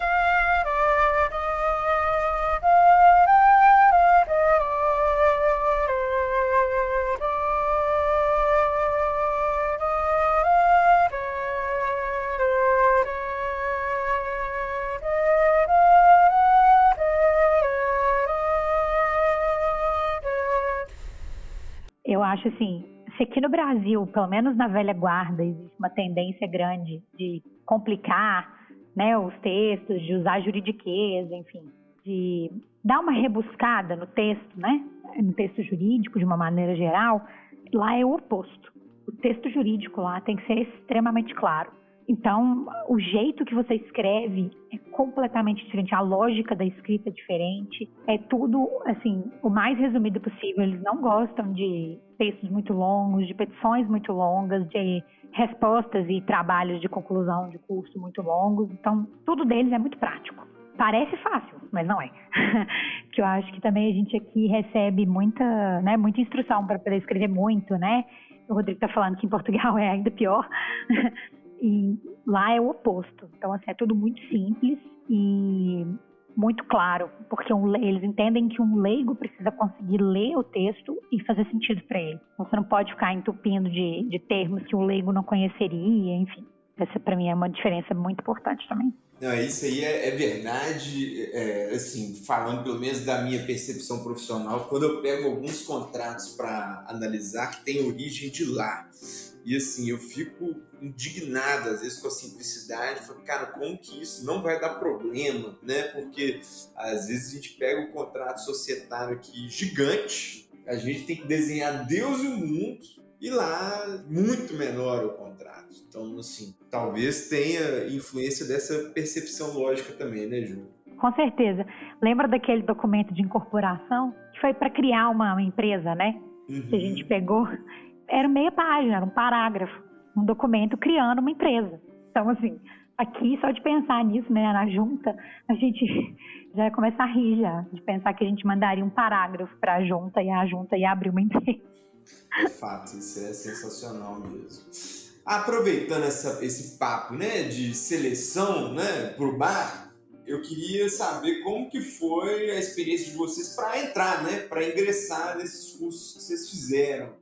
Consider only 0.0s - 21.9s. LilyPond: \new Staff \with { instrumentName = "flute" } { \time 4/4 \tempo 4 = 92 f''4 d''4 dis''2 | f''4 g''4 f''8 dis''8 d''4~ | d''4 c''2 d''4~ | d''2. dis''4 |
f''4 cis''2 c''4 | cis''2. dis''4 | f''4 fis''4 dis''4 cis''4 | dis''2. cis''4 | }